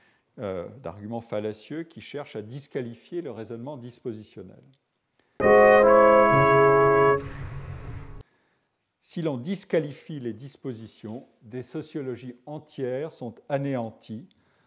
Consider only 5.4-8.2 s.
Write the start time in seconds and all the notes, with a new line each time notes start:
5.40 G#3 F#4 C5 D#5
5.82 E4 C#5
6.31 C#3 G#4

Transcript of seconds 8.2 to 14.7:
Si l'on disqualifie les dispositions, des sociologies entières sont anéanties,